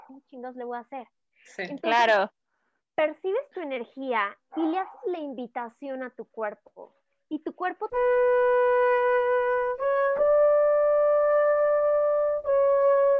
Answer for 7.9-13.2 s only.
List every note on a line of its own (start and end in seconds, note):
7.92 9.78 B4
9.78 10.16 C#5
10.17 12.44 D5
12.44 13.19 C#5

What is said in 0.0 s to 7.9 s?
¿qué chingos le voy a hacer? Sí, claro percibes tu energía y le haces la invitación a tu cuerpo. Y tu cuerpo